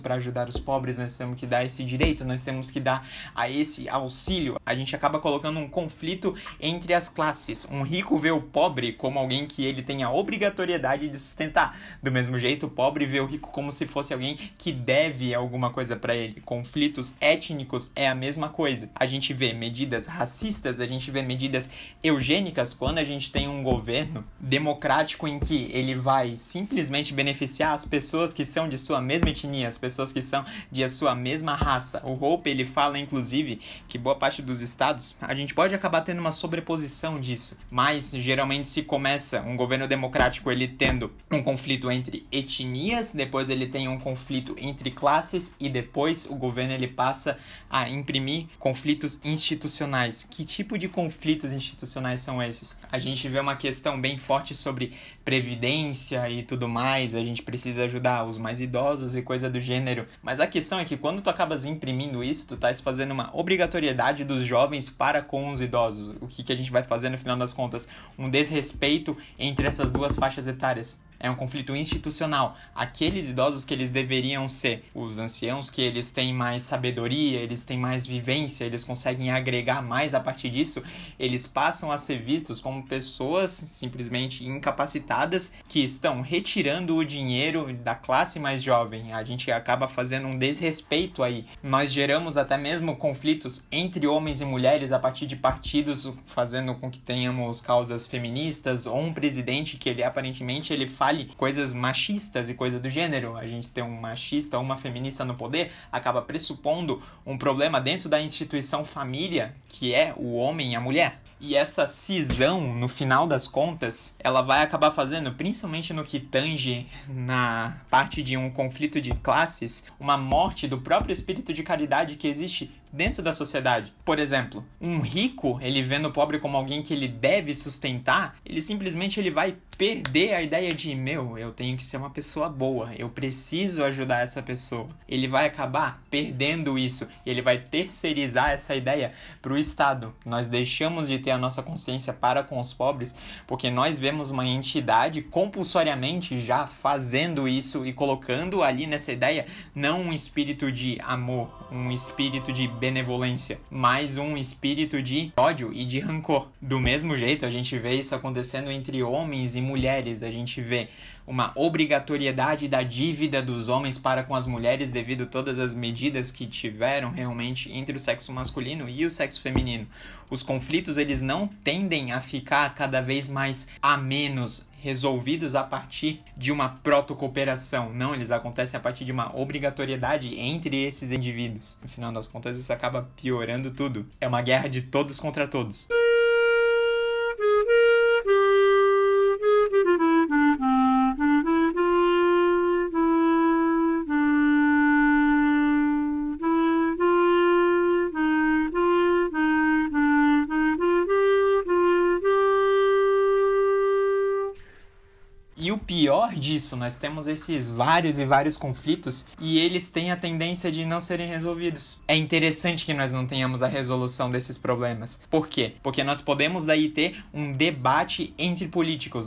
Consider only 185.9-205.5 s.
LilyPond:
\new Staff \with { instrumentName = "clarinet" } { \time 4/4 \tempo 4 = 103 ais'2~ ais'8 gis'8 ais'4 | g'2 gis'8 g'16 f'16 e'8 d'8 | c'4 d'8 e'8 f'2 | e'2 d'2~ |
d'2 e'4 f'4~ | f'4 dis'4 f'4 dis'4 | d'4 dis'8 f'8 g'4 f'4 | g'1 | }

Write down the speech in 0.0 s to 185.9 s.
para ajudar os pobres, nós temos que dar esse direito, nós temos que dar a esse auxílio. A gente acaba colocando um conflito entre as classes. Um rico vê o pobre como alguém que ele tem a obrigatoriedade de sustentar. Do mesmo jeito, o pobre vê o rico como se fosse alguém que deve alguma coisa para ele. Conflitos étnicos é a mesma coisa. A gente vê medidas racistas, a gente vê medidas eugênicas quando a gente tem um governo democrático em que ele vai simplesmente simplesmente beneficiar as pessoas que são de sua mesma etnia, as pessoas que são de sua mesma raça. O Hope ele fala inclusive que boa parte dos estados a gente pode acabar tendo uma sobreposição disso, mas geralmente se começa um governo democrático ele tendo um conflito entre etnias, depois ele tem um conflito entre classes e depois o governo ele passa a imprimir conflitos institucionais. Que tipo de conflitos institucionais são esses? A gente vê uma questão bem forte sobre previdência e tudo mais, a gente precisa ajudar os mais idosos e coisa do gênero. Mas a questão é que quando tu acabas imprimindo isso, tu estás fazendo uma obrigatoriedade dos jovens para com os idosos. O que, que a gente vai fazer no final das contas? Um desrespeito entre essas duas faixas etárias é um conflito institucional. Aqueles idosos que eles deveriam ser os anciãos, que eles têm mais sabedoria, eles têm mais vivência, eles conseguem agregar mais a partir disso, eles passam a ser vistos como pessoas simplesmente incapacitadas que estão retirando o dinheiro da classe mais jovem. A gente acaba fazendo um desrespeito aí. Nós geramos até mesmo conflitos entre homens e mulheres a partir de partidos, fazendo com que tenhamos causas feministas ou um presidente que ele aparentemente ele fale coisas machistas e coisa do gênero, a gente ter um machista ou uma feminista no poder, acaba pressupondo um problema dentro da instituição família, que é o homem e a mulher. E essa cisão, no final das contas, ela vai acabar fazendo, principalmente no que tange na parte de um conflito de classes, uma morte do próprio espírito de caridade que existe dentro da sociedade. Por exemplo, um rico, ele vendo o pobre como alguém que ele deve sustentar, ele simplesmente ele vai perder a ideia de meu, eu tenho que ser uma pessoa boa, eu preciso ajudar essa pessoa. Ele vai acabar perdendo isso ele vai terceirizar essa ideia para o Estado. Nós deixamos de ter a nossa consciência para com os pobres porque nós vemos uma entidade compulsoriamente já fazendo isso e colocando ali nessa ideia não um espírito de amor, um espírito de benevolência, mas um espírito de ódio e de rancor. Do mesmo jeito, a gente vê isso acontecendo entre homens e mulheres. A gente vê uma obrigatoriedade da dívida dos homens para com as mulheres devido a todas as medidas que tiveram realmente entre o sexo masculino e o sexo feminino. Os conflitos eles não tendem a ficar cada vez mais a menos resolvidos a partir de uma proto-cooperação. Não, eles acontecem a partir de uma obrigatoriedade entre esses indivíduos. No final das contas, isso acaba piorando tudo. É uma guerra de todos contra todos.